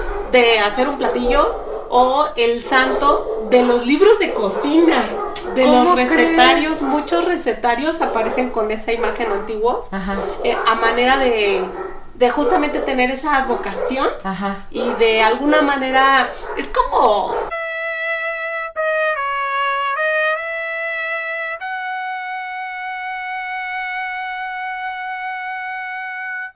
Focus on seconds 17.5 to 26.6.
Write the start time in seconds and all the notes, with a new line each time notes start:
17.50 E5
18.75 D#5
19.15 C#5
19.95 D#5
20.36 E5
21.60 F#5